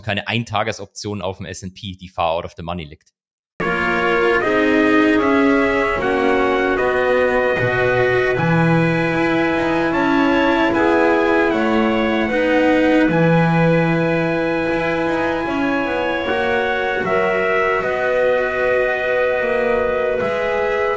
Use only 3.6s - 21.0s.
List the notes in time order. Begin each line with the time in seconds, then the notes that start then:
3.60 A#3 F4 A#4 C#5
4.40 C4 D#4 G#4 D#5
5.17 C#4 E5
5.98 A#3 F#4 F#5
6.77 B3 D#5
7.57 B2 F#4 B4
8.35 E3 E4 G#5
9.14 E4
9.54 D#4
9.91 C#4 C#5 A5
10.73 B3 G#4 G#5
11.50 A3 C#5 F#5
12.28 B3 D#4 B4
13.08 E3 E4 G#5
14.71 E4
15.05 D#4
15.46 C#4 C#5
15.85 B3
16.23 A#3 F#5
16.29 F#4
17.03 F#3 A#4 E5
17.81 B3 B4 D#5
19.40 A#3
20.20 G#3 G#4 E5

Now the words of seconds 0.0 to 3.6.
du keine Eintagesoption auf dem S&P, die far out of the money liegt.